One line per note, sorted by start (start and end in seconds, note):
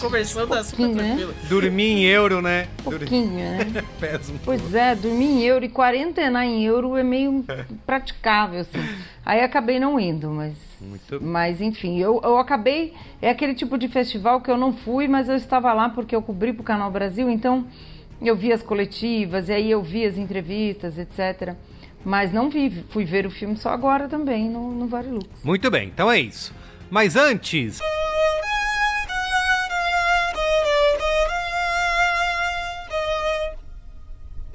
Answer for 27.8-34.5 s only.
27.80 28.42 D#5
28.42 29.06 G#5
29.08 29.69 F#5
29.69 30.33 F5
30.34 30.64 D#5
30.64 30.96 D5
30.99 31.28 D#5
31.28 32.87 F5
32.90 33.54 D#5